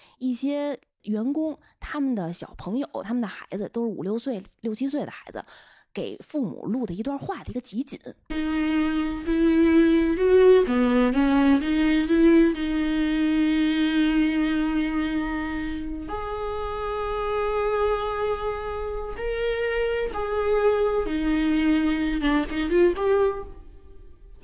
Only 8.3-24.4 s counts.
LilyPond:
\new Staff \with { instrumentName = "viola" } { \time 4/4 \tempo 4 = 127 dis'2 e'2 | fis'4 b4 cis'4 dis'4 | e'4 dis'2.~ | dis'1~ |
dis'8 gis'2.~ gis'8~ | gis'2. ais'4~ | ais'4 gis'2 dis'4~ | dis'4. d'8 dis'8 f'8 g'4 | }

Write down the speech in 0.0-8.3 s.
一些员工他们的小朋友，他们的孩子都是五六岁、六七岁的孩子，给父母录的一段话的一个集锦。